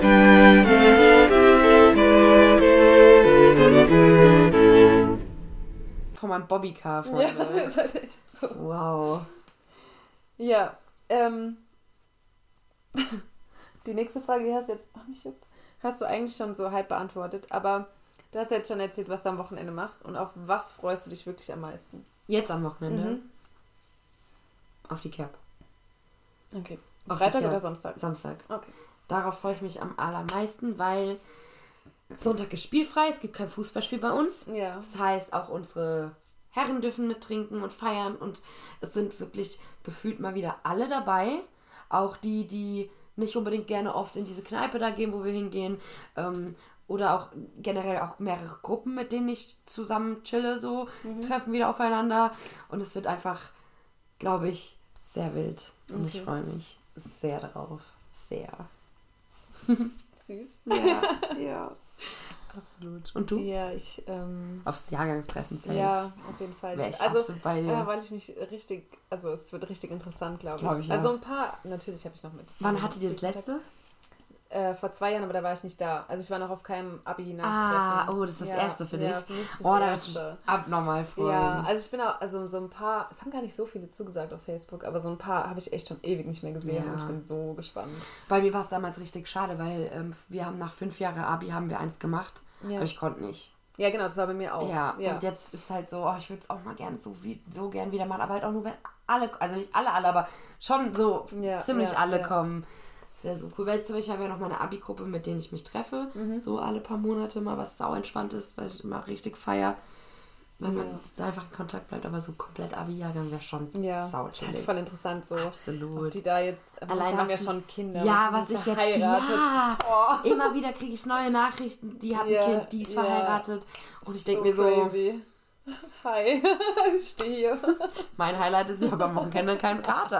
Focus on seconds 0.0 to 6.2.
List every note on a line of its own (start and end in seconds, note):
0.00 0.63 G3
0.00 0.65 D4
0.00 0.65 B4
0.00 0.65 G5
0.63 0.95 A3
0.63 0.98 C4
0.63 1.28 A4
0.63 1.29 F5
0.95 1.28 B3
0.95 1.31 D4
1.28 1.93 C4
1.28 3.23 E4
1.28 1.60 G4
1.28 1.94 E5
1.62 1.94 A4
1.93 2.58 G#3
1.93 2.60 B4
1.93 2.59 D5
2.59 3.24 A3
2.59 3.56 A4
2.59 3.23 C5
3.23 3.89 D3
3.23 3.55 F4
3.23 3.55 B4
3.56 3.88 B3
3.56 3.71 G#4
3.56 3.71 C5
3.71 3.87 F#4
3.71 3.87 D5
3.88 4.51 E3
3.88 4.20 E4
3.88 4.51 G#4
3.88 4.51 B4
4.22 4.51 D4
4.51 5.15 A2
4.51 5.16 C#4
4.51 5.16 E4
4.51 5.15 A4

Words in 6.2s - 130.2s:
von meinem Bobbycar, Ja, Freunde. das ist halt echt so. Wow. Ja, ähm. Die nächste Frage, die hast du jetzt. Ach, mich. Hast du eigentlich schon so halb beantwortet, aber du hast jetzt schon erzählt, was du am Wochenende machst und auf was freust du dich wirklich am meisten? Jetzt am Wochenende. Mhm. Auf die Cap. Okay. Auf Freitag oder Samstag? Samstag. Okay. Darauf freue ich mich am allermeisten, weil Sonntag ist spielfrei, es gibt kein Fußballspiel bei uns. Ja. Das heißt, auch unsere Herren dürfen mittrinken und feiern und es sind wirklich gefühlt mal wieder alle dabei. Auch die, die nicht unbedingt gerne oft in diese Kneipe da gehen, wo wir hingehen. Ähm, oder auch generell auch mehrere Gruppen, mit denen ich zusammen chille, so treffen wieder aufeinander. Und es wird einfach, glaube ich, sehr wild. Und ich Okay. freue mich sehr darauf. Sehr. Süß. Ja, ja. Absolut. Und du? Ja, ich, ähm, Aufs Jahrgangstreffen safe. ja, auf jeden Fall. Wär ich also, bei dir. Ja, weil ich mich richtig, also es wird richtig interessant, glaube ich. Glaub ich also auch. ein paar, natürlich habe ich noch mit. Wann hattet ihr das Kontakt. Äh, vor zwei Jahren, aber da war ich nicht da. Also ich war noch auf keinem abi Ah, nachtreffen oh, das ist das ja, erste für dich. Ja, für mich ist das oh, da ich erste. abnormal freuen. Ja, also ich bin auch, also so ein paar, es haben gar nicht so viele zugesagt auf Facebook, aber so ein paar habe ich echt schon ewig nicht mehr gesehen Ja. und ich bin so gespannt. Bei mir war es damals richtig schade, weil ähm, wir haben nach fünf Jahren Abi haben wir eins gemacht, Ja. aber ich konnte nicht. Ja, genau, das war bei mir auch. Ja, ja. und jetzt ist halt so, oh, ich würde es auch mal gern so, wie, so gern wieder machen, aber halt auch nur, wenn alle, also nicht alle, alle, aber schon so ziemlich alle kommen. Das wäre so cool, weil zum Beispiel habe ich ja noch meine Abi-Gruppe, mit denen ich mich treffe, Mhm. so alle paar Monate mal was sau entspannt ist, weil ich immer richtig feier, wenn man so einfach in Kontakt bleibt, aber so komplett Abi-Jahrgang wäre schon ja, sau ist halt voll interessant so. Absolut. Ob die da jetzt, Allein haben ja schon Kinder. Ja, was ich jetzt. Ja, immer wieder kriege ich neue Nachrichten. Die hat Ja, ein Kind, die ist ja. verheiratet. Und ich denke so mir so, crazy. Hi, ich stehe hier. mein Highlight ist, ich habe am Wochenende keinen Kater.